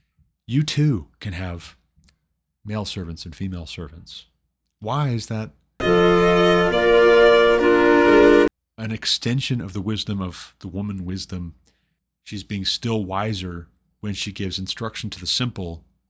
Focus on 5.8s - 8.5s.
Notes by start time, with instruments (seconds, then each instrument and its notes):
5.80 tuba F3, cello F4, clarinet A4, violin D#5
6.70 tuba A#3, clarinet A#4, violin D5
7.58 cello D4, clarinet F4, violin A#4
8.06 tuba G#3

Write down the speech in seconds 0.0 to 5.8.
You too can have male servants and female servants. Why is that